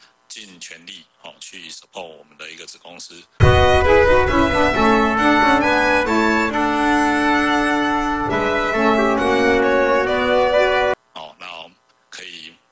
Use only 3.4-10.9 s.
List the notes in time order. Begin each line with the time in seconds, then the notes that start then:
3.40 B3 F#4 B4 D#5
3.81 E4 G#4 B4
4.05 D#4 F#4
4.27 C#4 E4 E5
4.51 B3 D4
4.72 A3 C#4 A4
5.17 D4 F#5
5.41 C#4
5.60 B3 B4 G#5
6.05 A3 E4 C#5 A5
6.49 D4 A4 F#5
8.29 G#3 B4 E5
8.72 A3 C#4 A4
8.97 G4
9.17 A#3 F#4 F#5
9.62 C#5
10.05 B3 D5
10.52 F#4 B4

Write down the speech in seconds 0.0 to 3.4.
尽全力哦，去 support 我们的一个子公司